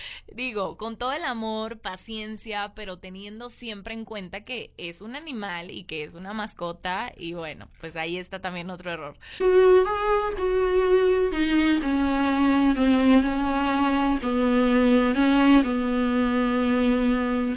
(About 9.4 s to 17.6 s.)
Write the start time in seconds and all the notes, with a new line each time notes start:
9.40 F#4
9.85 G#4
10.38 F#4
11.31 D#4
11.82 C#4
12.75 C4
13.22 C#4
14.22 B3
15.14 C#4
15.63 B3